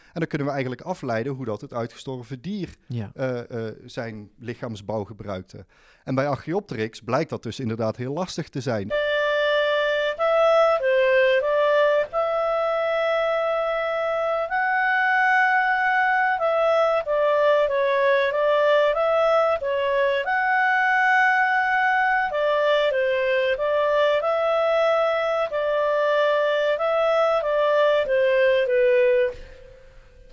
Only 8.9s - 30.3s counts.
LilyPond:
\new Staff \with { instrumentName = "clarinet" } { \time 4/4 \tempo 4 = 94 d''2 e''4 c''4 | d''4 e''2.~ | e''8. fis''2. e''16~ | e''8. d''4 cis''4 d''4 e''16~ |
e''8. cis''4 fis''2~ fis''16~ | fis''4 d''4 c''4 d''4 | e''2 d''2 | e''4 d''4 c''4 b'4 | }